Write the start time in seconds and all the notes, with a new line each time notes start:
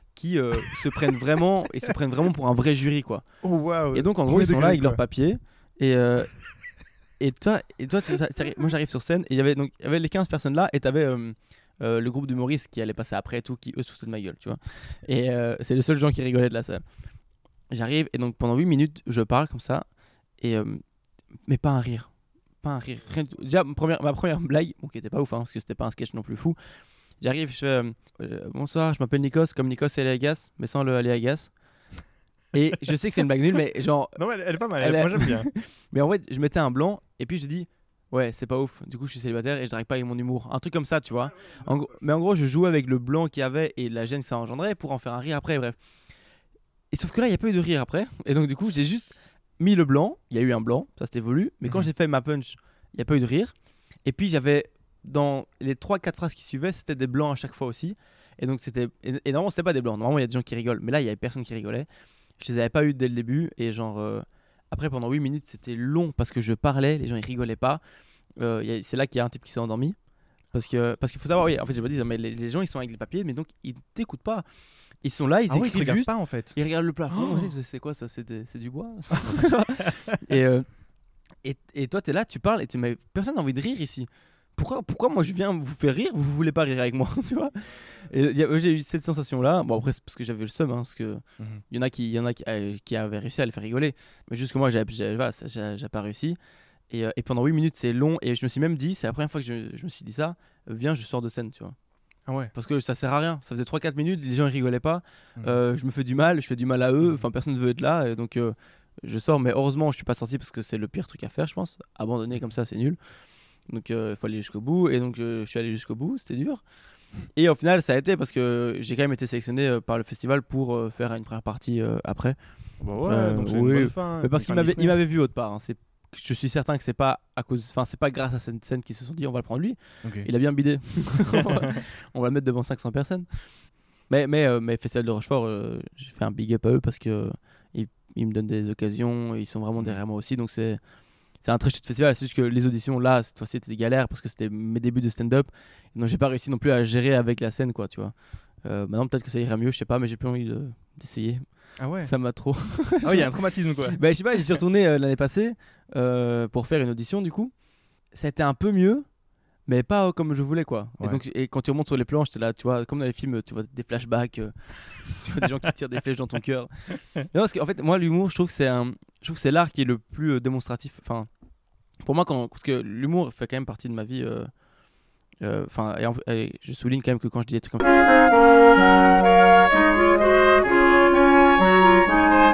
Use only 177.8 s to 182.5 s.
177.80 C#4 F4 G#4 F5
178.04 C4 D#4
178.30 A#3 C#4 A#4
178.75 F#3 F#5
179.20 A#4 C#5 F5
179.69 G#3 D#4 D#5
179.96 F4 C#5
180.17 F#4 C5 D#5
180.62 C#3 F4 G#4 C#5
181.10 C#4 C#5 G#5
181.58 F#3 F#4 A#5
181.82 F4
182.06 G#3 D#4 G#5
182.30 C5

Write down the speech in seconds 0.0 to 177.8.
qui euh, se prennent vraiment et se prennent vraiment pour un vrai jury, quoi. Oh. Et donc, en gros, ils sont là avec leurs papiers. Et, euh, et toi, et toi moi, j'arrive sur scène et il y avait donc il y avait les 15 personnes là et t'avais euh, euh, le groupe d'humoristes qui allait passer après et tout, qui eux se foutaient de ma gueule, tu vois. Et c'est les seuls gens qui rigolaient de la salle. J'arrive et donc pendant 8 minutes, je parle comme ça. Et, mais pas un rire. Pas un rire. Rien du tout. Déjà, ma première, ma première blague, bon, qui était pas ouf, hein, parce que c'était pas un sketch non plus fou. J'arrive, je fais euh, euh, Bonsoir, je m'appelle Nikos, comme Nikos et Aliagas, mais sans le Aliagas. Et je sais que c'est une blague nulle, mais genre, Non, elle, elle est pas mal, Elle moi est- j'aime bien. mais en vrai, je mettais un blanc et puis je dis ouais, c'est pas ouf. Du coup, je suis célibataire et je drague pas avec mon humour. Un truc comme ça, tu vois. En gros- mais en gros, je jouais avec le blanc qu'il y avait et la gêne que ça engendrait pour en faire un rire après. Bref. Et sauf que là, il y a pas eu de rire après. Et donc, du coup, j'ai juste mis le blanc. Il y a eu un blanc, ça c'était voulu. Mais quand Mhm. j'ai fait ma punch, il y a pas eu de rire. Et puis, j'avais dans les 3-4 phrases qui suivaient, c'était des blancs à chaque fois aussi. Et donc, c'était. Et, et normalement, c'était pas des blancs. Normalement, il y a des gens qui rigolent. Mais là, il y avait personne qui rigolait. Je les avais pas eu dès le début. Et genre. euh, après, pendant 8 minutes, c'était long parce que je parlais, les gens ils rigolaient pas. Euh, c'est là qu'il y a un type qui s'est endormi. Parce que parce qu'il faut savoir, oui, en fait, j'ai pas dit mais les, les gens ils sont avec les papiers, mais donc ils t'écoutent pas. Ils sont là, ils Ah oui, écrivent regardes juste, pas en fait. ils regardent le plafond. Oh. c'est- c'est quoi ça c'est du bois et, euh, et, et toi, t'es là, tu parles et tu mais personne n'a envie de rire ici. Pourquoi, pourquoi moi je viens vous faire rire, vous voulez pas rire avec moi, tu vois? Et j'ai eu cette sensation là. Bon après c'est parce que j'avais le seum, hein, parce que Mhm. il y en a qui, y en a qui, euh, qui avaient réussi à le faire rigoler. Mais juste que moi, j'ai pas réussi. Et, euh, et pendant 8 minutes, c'est long. Et je me suis même dit, c'est la première fois que je, je me suis dit ça, viens, je sors de scène, tu vois. Ah ouais. Parce que ça sert à rien. Ça faisait 3-4 minutes, les gens ils rigolaient pas. Mhm. Euh, je me fais du mal, je fais du mal à eux. Enfin, personne ne veut être là. Et donc, euh, je sors. Mais heureusement, je suis pas sorti parce que c'est le pire truc à faire, je pense. Abandonner comme ça, c'est nul. Donc, euh, il faut aller jusqu'au bout. Et donc, euh, je suis allé jusqu'au bout. C'était dur. Et au final, ça a été parce que j'ai quand même été sélectionné euh, par le festival pour euh, faire une première partie euh, après. Bah ouais, Euh, donc c'est oui. une bonne fin. Mais parce qu'il m'avait, Disney. il m'avait vu autre part. hein. C'est, je suis certain que c'est pas à cause, enfin c'est pas grâce à cette scène qu'ils se sont dit on va le prendre lui. Il a bien bidé. on, va, on va le mettre devant 500 personnes. Mais mais euh, mais Festival de Rochefort, euh, j'ai fait un big up à eux parce que euh, ils, ils me donnent des occasions, ils sont vraiment derrière moi aussi. Donc c'est c'est un très chouette festival. C'est juste que les auditions là cette fois-ci c'était galère parce que c'était mes débuts de stand-up. Donc j'ai pas réussi non plus à gérer avec la scène quoi, tu vois. Euh, maintenant peut-être que ça irait mieux, je sais pas, mais j'ai plus envie de- d'essayer. Ah ouais. Ça m'a trop. Ah oui, il y a un traumatisme quoi. Bah, je sais pas, j'y suis retourné euh, l'année passée euh, pour faire une audition du coup. ça a été un peu mieux, mais pas euh, comme je voulais quoi. Ouais. Et donc et quand tu remontes sur les planches, t'es là, tu vois, comme dans les films, tu vois des flashbacks, euh, tu vois des gens qui tirent des flèches dans ton cœur. Non, parce qu'en fait, moi l'humour, je trouve que c'est un, je trouve que c'est l'art qui est le plus euh, démonstratif. Enfin, pour moi, quand parce que l'humour fait quand même partie de ma vie. euh, Enfin, et en- et je souligne quand même que quand je dis des trucs comme